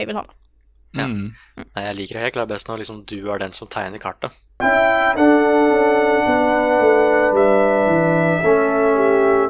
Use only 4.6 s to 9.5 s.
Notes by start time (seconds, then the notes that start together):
4.60 C#4 E4 E5 G5
5.15 D4 A4 F#5
5.70 C#4
6.26 B3 B4
6.79 A3
7.31 G3 E5
7.86 E3
8.42 A3 C#4 A4
8.95 G4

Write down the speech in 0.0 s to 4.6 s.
jeg vil ha det. Ja. Mm. Nei, jeg liker det helt klart best når liksom du er den som tegner kartet.